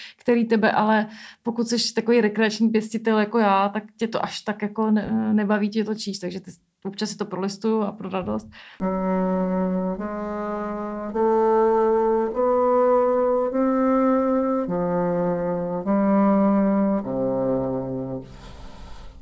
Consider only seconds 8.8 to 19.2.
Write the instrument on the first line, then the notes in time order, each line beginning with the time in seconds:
bassoon
8.80 F#3
9.98 G#3
11.13 A3
12.33 B3
13.51 C4
14.67 F3
15.84 G3
17.02 C3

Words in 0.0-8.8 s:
které tebe ale, pokud jsi takový rekreační pěstitel jako já, tak tě to až tak jako ne, nebaví tě to číst, takže ty občas si to prolistuju a pro radost.